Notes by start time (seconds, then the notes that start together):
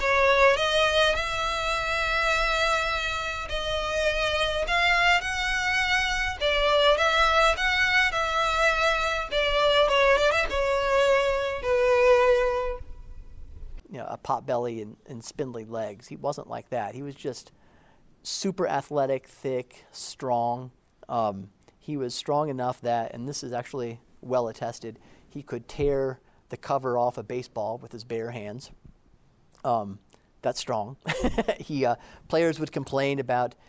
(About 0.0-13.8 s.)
0.00 C#5
0.56 D#5
1.15 E5
3.48 D#5
4.67 F5
5.21 F#5
6.40 D5
6.97 E5
7.56 F#5
8.12 E5
9.31 D5
9.88 C#5
10.18 D5
10.31 E5
10.49 C#5
11.62 B4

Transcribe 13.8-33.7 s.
you know a pot belly and, and spindly legs. He wasn't like that. He was just super athletic, thick, strong. Um, he was strong enough that, and this is actually well attested, he could tear the cover off a baseball with his bare hands. Um, that's strong. he uh, players would complain about